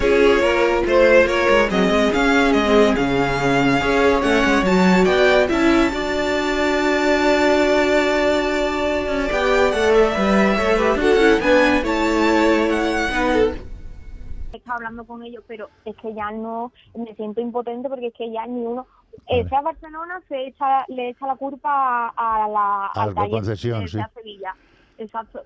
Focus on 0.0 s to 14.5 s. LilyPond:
<<
  \new Staff \with { instrumentName = "violin" } { \time 4/4 \tempo 4 = 142 cis''2 c''4 cis''4 | dis''4 f''4 dis''4 f''4~ | f''2 fis''4 a''4 | g''4 a''2.~ |
a''1~ | a''2 g''4 fis''8 e''8~ | e''2 fis''4 gis''4 | a''2 fis''2 | }
  \new Staff \with { instrumentName = "violin" } { \time 4/4 gis'4 ais'4 c''4 ais'4 | gis'1~ | gis'4 cis''2. | d''4 e''4 d''2~ |
d''1~ | d''1~ | d''4 cis''8 b'8 a'4 b'4 | cis''2. b'8 a'8 | }
  \new Staff \with { instrumentName = "viola" } { \time 4/4 f'1 | c'4 cis'4~ cis'16 c'8. cis'4~ | cis'4 gis'4 cis'4 fis'4~ | fis'4 e'4 fis'2~ |
fis'1~ | fis'2 g'4 a'4 | b'4 a'8 g'8 fis'8 e'8 d'4 | e'2. dis'4 | }
  \new Staff \with { instrumentName = "cello" } { \time 4/4 cis'4 ais4 a4 ais8 gis8 | fis8 gis8 cis'4 gis4 cis4~ | cis4 cis'4 a8 gis8 fis4 | b4 cis'4 d'2~ |
d'1~ | d'4. cis'8 b4 a4 | g4 a4 d'8 cis'8 b4 | a2. b4 | }
>>